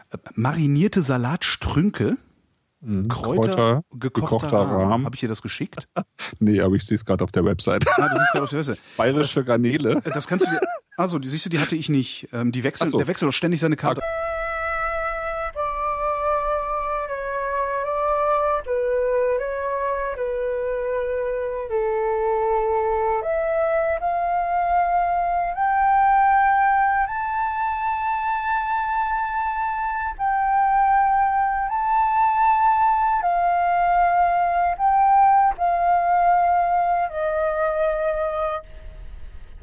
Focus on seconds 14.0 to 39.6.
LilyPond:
\new Staff \with { instrumentName = "flute" } { \time 4/4 \tempo 4 = 78 e''2 d''2 | cis''4 d''4 b'4 cis''4 | b'2 a'2 | e''4 f''2 g''4~ |
g''4 a''2.~ | a''4 g''2 a''4~ | a''4 f''2 g''4 | f''2 dis''2 | }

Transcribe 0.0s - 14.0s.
Marinierte Salatstrünke, mhm. Kräuter, Kräuter gekochter, gekochter Rahm. Habe ich dir das geschickt? nee, aber ich sehe es gerade auf der Website. Ah, du siehst gerade auf der Website. Bayerische Garnele. Äh, das kannst du dir. Also, die siehst du, die hatte ich nicht. Ähm, die wechseln, so. der wechselt auch ständig seine Karte.